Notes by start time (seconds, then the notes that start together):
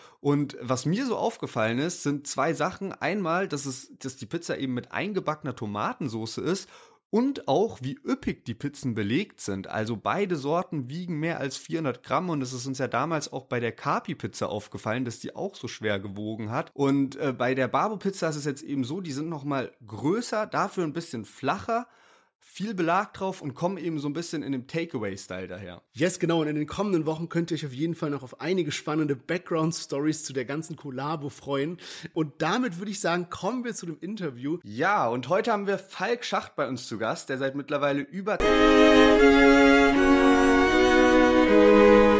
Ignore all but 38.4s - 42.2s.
38.40 D#4 G#4 D#5
38.46 C4
39.17 C#4 F5
39.95 A#3 F#4 F#5
40.67 B3 D#4
41.46 G#3 G#4 B4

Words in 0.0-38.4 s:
Und was mir so aufgefallen ist, sind zwei Sachen. Einmal, dass es, dass die Pizza eben mit eingebackener Tomatensauce ist und auch wie üppig die Pizzen belegt sind. Also beide Sorten wiegen mehr als 400 Gramm und es ist uns ja damals auch bei der Carpi Pizza aufgefallen, dass die auch so schwer gewogen hat. Und äh, bei der Barbo Pizza ist es jetzt eben so, die sind noch mal größer, dafür ein bisschen flacher viel Belag drauf und kommen eben so ein bisschen in dem Takeaway-Style daher. Yes, genau. Und in den kommenden Wochen könnt ihr euch auf jeden Fall noch auf einige spannende Background-Stories zu der ganzen Collabo freuen. Und damit würde ich sagen, kommen wir zu dem Interview. Ja, und heute haben wir Falk Schacht bei uns zu Gast, der seit mittlerweile über